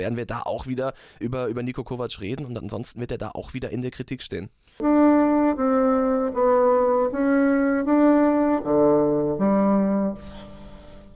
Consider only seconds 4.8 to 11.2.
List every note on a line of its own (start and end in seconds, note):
4.80 5.56 D4
5.56 6.32 C4
6.33 7.09 B3
7.11 7.84 C#4
7.84 8.60 D4
8.64 9.38 D3
9.38 10.14 G3